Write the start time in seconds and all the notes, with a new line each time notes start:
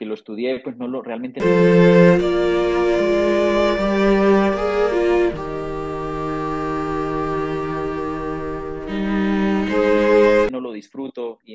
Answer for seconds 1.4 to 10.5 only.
1.40 F3 F4 A4 C5
2.18 A#3 A#4 D5
2.98 G#3
3.77 G3 G4
4.52 A#3 G#4
4.92 F4
5.32 D#3 G4 D#5
8.87 G3 D#4
9.68 G#3 G#4 C5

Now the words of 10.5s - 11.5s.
no lo disfruto y